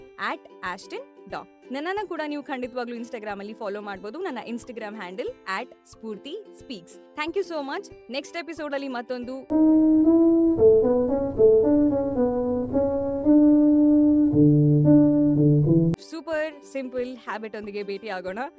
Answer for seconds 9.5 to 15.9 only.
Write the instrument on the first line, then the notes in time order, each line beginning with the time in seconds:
tuba
9.50 D#4
10.04 E4
10.58 A3
10.82 B3
11.08 C#4
11.37 A3
11.63 D4
11.89 C#4
12.15 B3
12.72 C#4
13.24 D4
14.32 D3
14.84 D4
15.35 D3
15.66 E3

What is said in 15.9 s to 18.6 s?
ಸೂಪರ್ ಸಿಂಪಲ್ ಹ್ಯಾಬಿಟ್ ಒಂದಿಗೆ ಭೇಟಿ ಆಗೋಣ